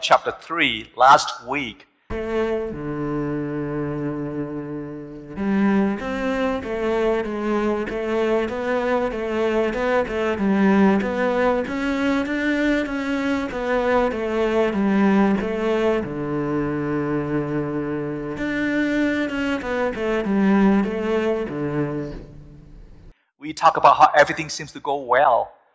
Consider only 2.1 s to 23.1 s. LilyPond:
\new Staff \with { instrumentName = "cello" } { \time 4/4 \tempo 4 = 96 a4 d2.~ | d4~ d16 g4 c'4 a8.~ | a16 gis4 a4 b4 a8.~ | a16 b8 a8 g4 b4 cis'8.~ |
cis'16 d'4 cis'4 b4 a8.~ | a16 g4 a4 d4.~ d16~ | d2 d'4. cis'8 | b8 a8 g4 a4 d4 | }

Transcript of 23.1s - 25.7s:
we talk about how everything seems to go well